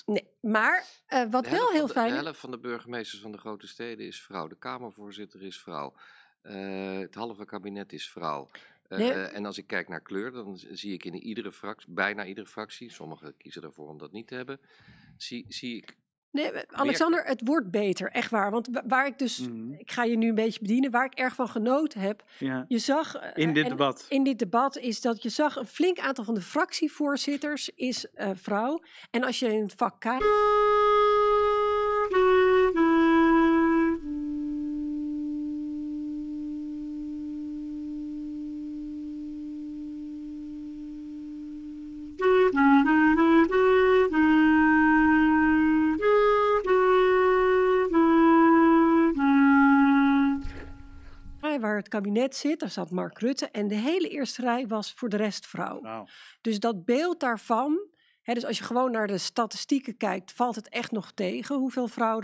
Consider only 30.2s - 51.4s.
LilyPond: \new Staff \with { instrumentName = "clarinet" } { \time 4/4 \tempo 4 = 95 gis'2. fis'4 | e'2 d'2~ | d'1~ | d'1~ |
d'2. fis'8 cis'8 | dis'8 e'8 fis'4 dis'2~ | dis'4 gis'4 fis'2 | e'2 cis'2 | }